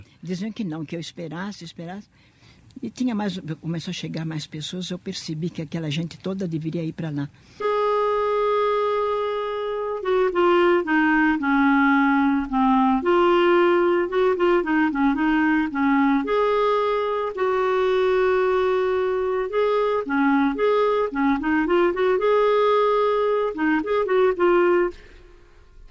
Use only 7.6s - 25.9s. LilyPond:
\new Staff \with { instrumentName = "clarinet" } { \time 4/4 \tempo 4 = 111 gis'1~ | gis'8 fis'8 f'4 dis'4 cis'4~ | cis'4 c'4 f'2 | fis'8 f'8 dis'8 cis'8 dis'4 cis'4 |
gis'2 fis'2~ | fis'2 gis'4 cis'4 | gis'4 cis'8 dis'8 f'8 fis'8 gis'4~ | gis'4. dis'8 gis'8 fis'8 f'4 | }